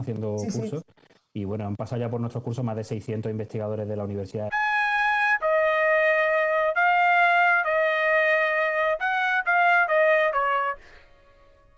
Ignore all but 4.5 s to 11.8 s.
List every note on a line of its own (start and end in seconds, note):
4.50 5.40 G#5
5.41 6.75 D#5
6.75 7.64 F5
7.64 8.99 D#5
8.99 9.44 F#5
9.45 9.88 F5
9.88 10.32 D#5
10.32 10.77 C#5